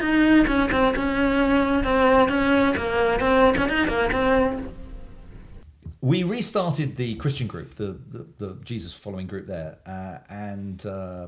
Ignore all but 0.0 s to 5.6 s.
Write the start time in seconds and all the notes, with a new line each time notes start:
0.00 D#4
0.47 C#4
0.71 C4
0.96 C#4
1.84 C4
2.28 C#4
2.76 A#3
3.20 C4
3.57 C#4
3.68 D#4
3.87 A#3
4.12 C4